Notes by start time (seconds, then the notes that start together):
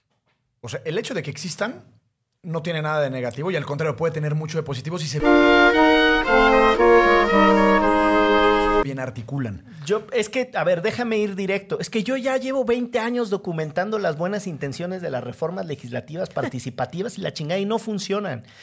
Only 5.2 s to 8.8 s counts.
5.20 D4 F4 A#4 F5
5.72 D#4 F#5
6.24 A3 C4 C5 F5
6.51 D#5
6.75 A#3 F4 A#4 C#5
7.04 G#3
7.27 G3 D#4 D#5
7.55 C#5
7.81 G#3 G#4 C5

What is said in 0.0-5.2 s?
o sea, el hecho de que existan no tiene nada de negativo y al contrario puede tener mucho de positivo si se